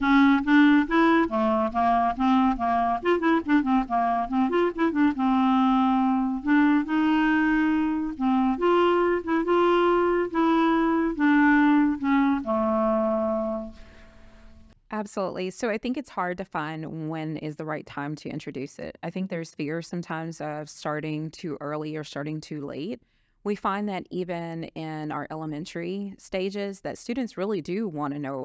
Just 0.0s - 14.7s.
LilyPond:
\new Staff \with { instrumentName = "clarinet" } { \time 4/4 \tempo 4 = 140 cis'4 d'4 e'4 a4 | ais4 c'4 ais4 f'8 e'8 | d'8 c'8 ais4 c'8 f'8 e'8 d'8 | c'2. d'4 |
dis'2. c'4 | f'4. e'8 f'2 | e'2 d'2 | cis'4 a2. | }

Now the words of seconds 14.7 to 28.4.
Absolutely. So I think it's hard to find when is the right time to introduce it. I think there's fear sometimes of starting too early or starting too late. We find that even in our elementary stages that students really do want to know